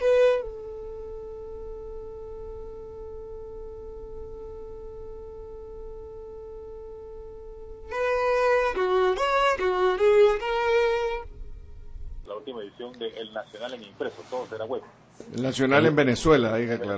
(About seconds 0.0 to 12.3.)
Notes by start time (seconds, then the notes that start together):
0.00 B4
0.42 A4
7.91 B4
8.75 F#4
9.16 C#5
9.59 F#4
9.98 G#4
10.39 A#4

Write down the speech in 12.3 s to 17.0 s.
la última edición de El Nacional en impreso, todo será web. El Nacional en Venezuela, hay que aclarar.